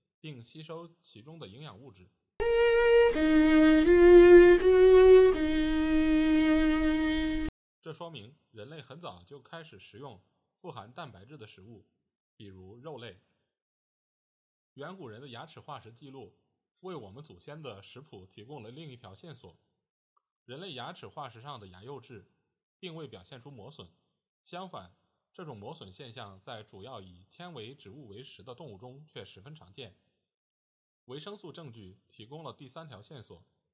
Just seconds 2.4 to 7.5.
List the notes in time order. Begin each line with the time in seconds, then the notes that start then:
2.40 A#4
3.14 D#4
3.85 F4
4.60 F#4
5.33 D#4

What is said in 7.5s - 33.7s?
这说明人类很早就开始食用富含蛋白质的食物，比如肉类。远古人的牙齿化石记录为我们祖先的食谱提供了另一条线索：人类牙齿化石上的牙釉质并未表现出磨损，相反。这种磨损现象在主要以纤维植物为食的动物中却十分常见。维生素证据提供了第三条线索：